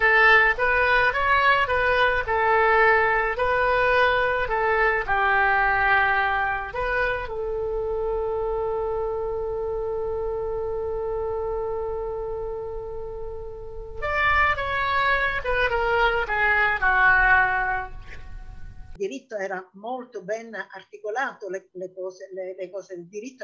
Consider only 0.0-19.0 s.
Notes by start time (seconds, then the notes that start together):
0.00 A4
0.58 B4
1.13 C#5
1.67 B4
2.26 A4
3.37 B4
4.48 A4
5.06 G4
6.73 B4
7.28 A4
14.01 D5
14.56 C#5
15.44 B4
15.70 A#4
16.27 G#4
16.80 F#4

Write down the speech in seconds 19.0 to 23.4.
diritto era molto ben articolato, le, le, cose, le, le cose, del diritto